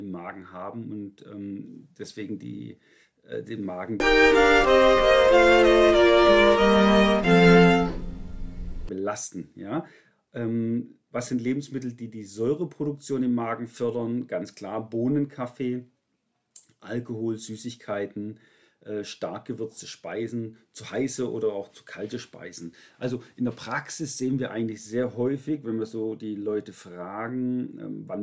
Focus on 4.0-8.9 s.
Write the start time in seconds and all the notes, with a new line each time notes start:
4.00 D#4 G4 A#4 G5
4.34 D4 F5
4.63 C4 C5 D#5
4.99 A#3
5.29 A3 F4 F5
5.63 D#5
5.92 A#3 A#4 D5
6.27 G#3
6.57 G3 A#3 D#5
7.22 F3 C4 A4 F5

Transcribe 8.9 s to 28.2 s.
belasten. Ja, ähm, was sind Lebensmittel, die die Säureproduktion im Magen fördern? Ganz klar Bohnenkaffee, Alkohol, Süßigkeiten, äh, stark gewürzte Speisen, zu heiße oder auch zu kalte Speisen. Also in der Praxis sehen wir eigentlich sehr häufig, wenn wir so die Leute fragen, ähm, wann